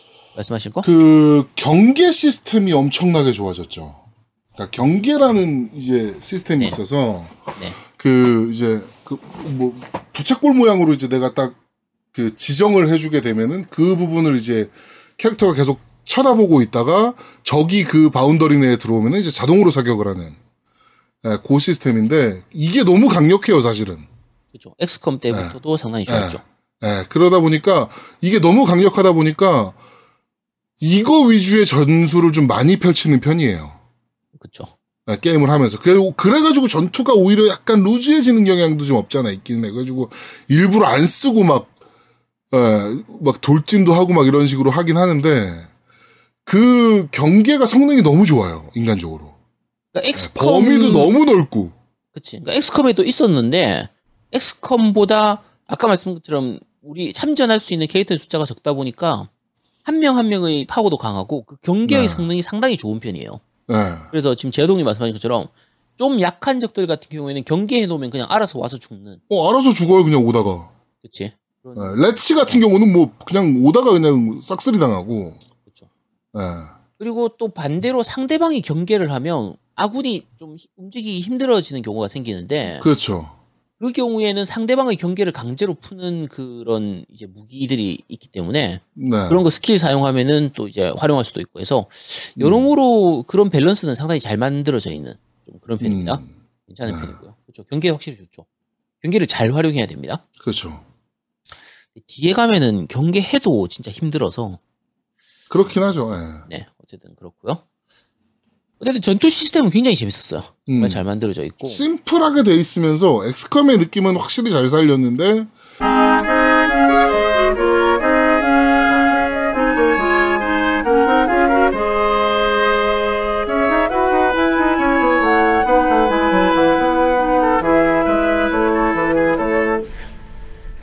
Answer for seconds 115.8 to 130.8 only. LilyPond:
<<
  \new Staff \with { instrumentName = "flute" } { \time 4/4 \tempo 4 = 137 gis'4 dis''4 f''4 dis''4 | cis''4 dis''4 f''2 | dis''8 gis''2. fis''8~ | fis''8 f''4 dis''2~ dis''8~ |
dis''4. e''4 fis''4 gis''8~ | gis''4. fis''2 gis''8~ | gis''8 fis''2~ fis''8 e''4~ | e''4 cis''4 b'4 cis''4 | }
  \new Staff \with { instrumentName = "oboe" } { \time 4/4 dis'4 gis'4. cis''8 c''4 | ais'4 gis'2.~ | gis'4 cis''4. c''4 ais'8~ | ais'8 gis'8 ais'8 c''2~ c''8~ |
c''4. cis''4 b'4.~ | b'8 cis''2 b'4.~ | b'2~ b'8 a'8 gis'4 | b'4. a'4 gis'8 a'4 | }
  \new Staff \with { instrumentName = "clarinet" } { \time 4/4 c'4 dis'4 cis'8 gis'4 fis'8 | f'4 dis'4 cis'2~ | cis'8 dis'4 f'4 dis'4 cis'8 | dis'8 f'8 fis'8 gis'2~ gis'8~ |
gis'2~ gis'8 fis'4 e'8~ | e'2~ e'8 dis'4 e'8~ | e'2 dis'4 e'4~ | e'1 | }
  \new Staff \with { instrumentName = "bassoon" } { \time 4/4 gis4 c'4 cis'4 gis4 | ais4 c'4 cis'4 cis8 cis'8~ | cis'8 c'8 ais8 gis2 ais8 | c'8 cis'4 gis2~ gis8~ |
gis4. cis'8 dis'8 e'8 dis'8 e'8 | dis'8 cis'8 b8 a4 b8 a8 gis8 | fis8 e8 b2 e4 | gis4 a4 e4 a4 | }
>>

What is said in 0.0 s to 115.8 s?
말씀하실 거? 그 경계 시스템이 엄청나게 좋아졌죠. 그러니까 경계라는 이제 시스템이 네. 있어서 네. 그 이제 그 뭐 부채꼴 모양으로 이제 내가 딱 그 지정을 해주게 되면은 그 부분을 이제 캐릭터가 계속 쳐다보고 있다가 적이 그 boundary 내에 들어오면은 이제 자동으로 사격을 하는 예, 그 시스템인데 이게 너무 강력해요 사실은. 그렇죠. XCOM 때부터도 상당히 좋았죠. 예, 그러다 보니까 이게 너무 강력하다 보니까 이거 위주의 전술을 좀 많이 펼치는 편이에요. 그렇죠. 예, 게임을 하면서. 그래, 그래가지고 전투가 오히려 약간 loose해지는 경향도 좀 없잖아, 있긴 해. 그래가지고 일부러 안 쓰고 막, 예, 막 돌진도 하고 막 이런 식으로 하긴 하는데 그 경계가 성능이 너무 좋아요, 인간적으로. 그러니까 예, XCOM 범위도 너무 넓고. 그치. 그러니까 XCOM에도 있었는데 XCOM보다 아까 말씀드린 것처럼 우리 참전할 수 있는 캐릭터의 숫자가 적다 보니까 한 명한 명의 파워도 강하고 그 경계의 네. 성능이 상당히 좋은 편이에요. 예. 그래서 지금 제동님 말씀하신 것처럼 좀 약한 적들 같은 경우에는 경계해 놓으면 그냥 알아서 와서 죽는. 어, 알아서 죽어요, 그냥 오다가. 그런- 예, Wretch 같은 경우는 뭐 그냥 오다가 그냥 싹쓸이 당하고. 그쵸. 예. 그리고 또 반대로 상대방이 경계를 하면 아군이 좀 히- 움직이기 힘들어지는 경우가 생기는데 그렇죠. 그 경우에는 상대방의 경계를 강제로 푸는 그런 이제 무기들이 있기 때문에 네. 그런 거 스킬 사용하면은 또 이제 활용할 수도 있고 해서 여러모로 그런 밸런스는 상당히 잘 만들어져 있는 좀 그런 편입니다. 음, 괜찮은 네. 편이고요. 그렇죠. 경계 확실히 좋죠. 경계를 잘 활용해야 됩니다. 그렇죠. 뒤에 가면은 경계해도 진짜 힘들어서 그렇긴 하죠. 예. 네 어쨌든 그렇고요. 어쨌든 전투 시스템은 굉장히 재밌었어요. 정말 음. 잘 만들어져 있고 심플하게 돼 있으면서 엑스컴의 느낌은 확실히 잘 살렸는데